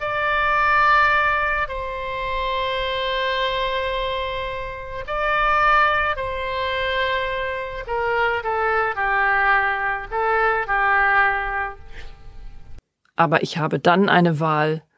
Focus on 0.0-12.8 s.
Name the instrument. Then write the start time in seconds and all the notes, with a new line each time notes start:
oboe
0.00 D5
1.68 C5
5.06 D5
6.16 C5
7.87 A#4
8.43 A4
8.95 G4
10.11 A4
10.67 G4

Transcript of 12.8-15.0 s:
aber ich habe dann eine Wahl,